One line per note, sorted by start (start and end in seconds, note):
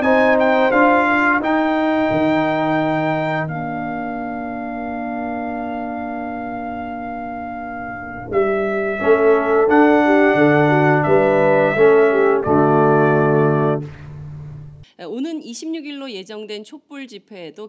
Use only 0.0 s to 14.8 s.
0.00 0.69 C4
0.00 0.71 D#4
0.00 1.07 C5
0.00 0.36 G#5
0.39 0.71 G5
0.71 1.39 D4
0.71 1.41 F4
0.71 1.40 F5
1.07 9.00 A#4
1.39 2.08 D#4
1.39 3.48 D#4
1.39 3.47 G5
2.10 3.47 D#3
3.47 8.30 A#3
3.47 8.99 D4
3.47 8.30 F5
8.30 8.99 G3
8.30 9.69 E5
8.99 9.68 A3
8.99 9.68 C#4
8.99 10.04 A4
9.68 10.33 D4
9.68 11.76 D4
9.68 11.03 F#5
10.05 10.37 G4
10.33 11.02 D3
10.33 10.69 A4
10.69 11.03 F#4
11.03 11.75 G3
11.03 11.75 B4
11.03 12.41 E5
11.75 12.44 A3
11.75 12.44 C#4
11.75 12.10 A4
12.10 12.45 G4
12.42 13.84 D3
12.42 13.82 A3
12.42 13.83 F#4
12.42 13.80 D5